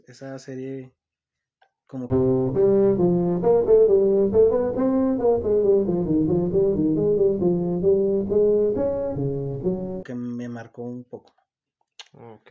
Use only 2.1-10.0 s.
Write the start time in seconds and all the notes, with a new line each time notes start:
2.10 C3
2.54 G3
2.97 F3
3.42 A#3
3.66 A3
3.87 G3
4.32 A3
4.50 B3
4.76 C4
5.18 A#3
5.43 G#3
5.63 G3
5.87 F3
6.05 D#3
6.28 F3
6.52 G3
6.74 D#3
6.95 G#3
7.16 G3
7.40 F3
7.82 G3
8.29 G#3
8.75 C#4
9.15 C#3
9.63 F#3